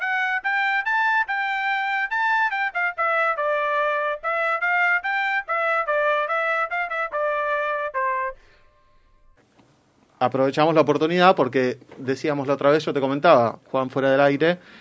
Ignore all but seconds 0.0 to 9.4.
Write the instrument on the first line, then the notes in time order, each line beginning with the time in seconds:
trumpet
0.00 F#5
0.43 G5
0.84 A5
1.27 G5
2.10 A5
2.50 G5
2.73 F5
2.97 E5
3.36 D5
4.23 E5
4.60 F5
5.03 G5
5.47 E5
5.86 D5
6.27 E5
6.70 F5
6.89 E5
7.12 D5
7.93 C5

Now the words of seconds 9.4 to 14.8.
aprovechamos la oportunidad porque decíamos la otra vez, yo te comentaba, Juan, fuera del aire,